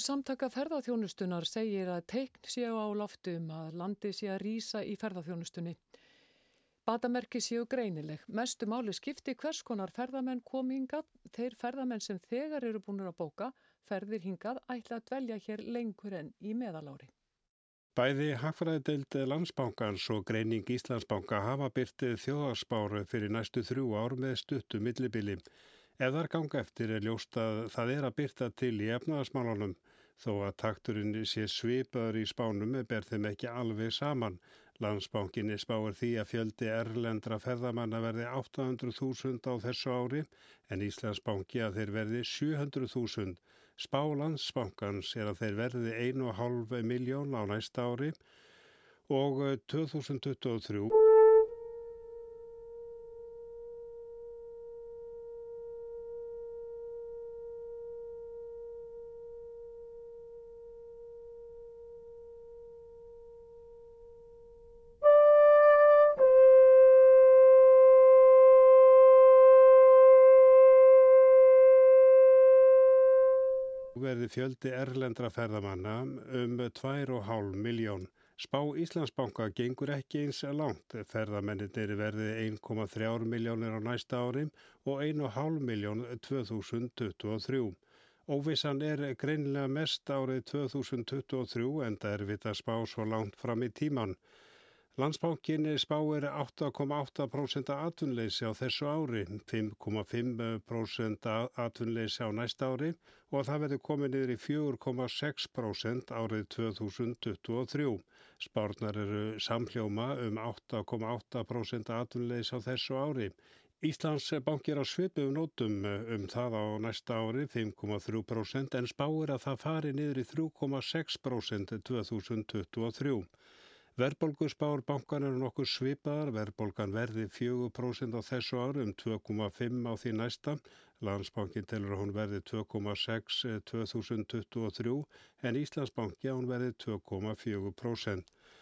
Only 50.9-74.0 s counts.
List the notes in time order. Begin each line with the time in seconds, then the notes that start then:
50.90 A4
51.48 A#4
65.02 D5
66.18 C5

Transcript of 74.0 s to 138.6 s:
verði fjöldi erlendra ferðamanna um 2,5 miljón. Spá Íslandsbanka gengur ekki eins langt. Ferðamenninir verði 1,3 miljónir á næsta ári og 1,5 miljón 2023. Óvissan er greinilega mest árið 2023 en það er vita spá svo langt fram í tíman. Landsbankin spáir 8,8% atvinnleysi á þessu ári, 5,5% atvinnleysi á næsta ári og það verður komið niður í 4,6% árið 2023. Spárnar eru samhljóma um 8,8% atvinnleysi á þessu ári. Íslands bankir á svipum nótum um það á næsta ári 5,3% en spáir að það fari niður í 3,6% 2023. Verbolgusbár bankan eru nokkur svipaðar, verbolgan verði 4% á þessu ári um 2,5 á því næsta. Landsbankin telur að hún verði 2,6 2023 en Íslandsbanki að hún verði 2,4%.